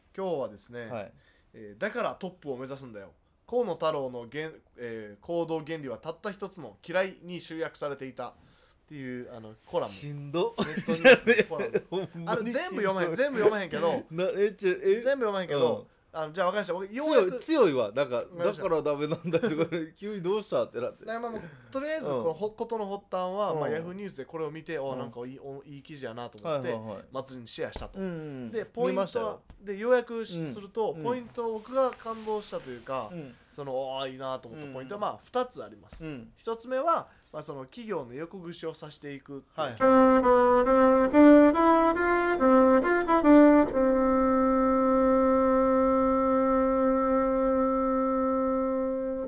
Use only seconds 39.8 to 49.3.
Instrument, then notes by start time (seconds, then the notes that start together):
bassoon
39.80 C4
40.22 B3
40.64 C4
41.12 D4
41.53 E4
41.94 F4
42.39 C4
42.82 F4
43.06 E4
43.22 D4
43.71 C4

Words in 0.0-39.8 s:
今日はですね、はい。えーだからトップを目指すんだよ。河野太郎の原、えー行動原理はたった一つの嫌いに集約されていた。っていうあのコラム。しんど。ネットニュースのコラム。ほんまにあの全部読まへんし全部読まへんけど全部読まへんけど、 あのじゃあ分かりました。僕ようや強いく強いわ。なんかだからダメなんだとか急にどうしたってなって。まあもうとりあえずうん。このほことの発端は、まあ、うん。ヤフーニュースでこれを見て、おうん。なんかいいおいい記事やなと思って、はいはいはい。祭りにシェアしたと、うんでポイントで要約しうんすると、うん。ポイント僕が感動したというか、うん。そのおーいいなと思ったポイントはまあ2つあります、うん。一つ目は、まあ、その企業の横串をさしていく、はいはいはい。